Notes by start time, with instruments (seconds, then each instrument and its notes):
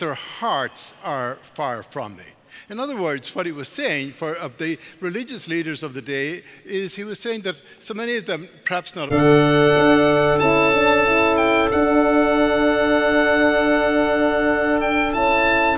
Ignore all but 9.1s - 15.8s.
9.10 tuba D3, horn D4, clarinet A4, oboe F#5
9.76 tuba D4
10.39 tuba C#4, horn E4, oboe A5
10.74 horn D4
11.06 horn E4
11.36 oboe G5
11.71 tuba D4, horn D4, oboe F#5
14.80 oboe G5
15.12 tuba C#4, horn E4, oboe A5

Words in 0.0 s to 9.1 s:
their hearts are far from me. In other words, what he was saying for the religious leaders of the day is he was saying that so many of them, perhaps not